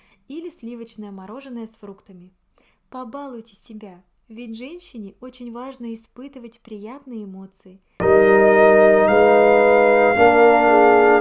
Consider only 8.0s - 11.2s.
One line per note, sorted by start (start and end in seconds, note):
8.00 9.07 G3
8.00 10.14 D#4
8.00 9.08 A#4
8.00 9.07 D#5
9.07 10.14 G#3
9.07 10.17 B4
9.07 11.21 F5
10.15 11.21 A#3
10.15 11.21 D4
10.15 10.68 A#4
10.68 11.21 G#4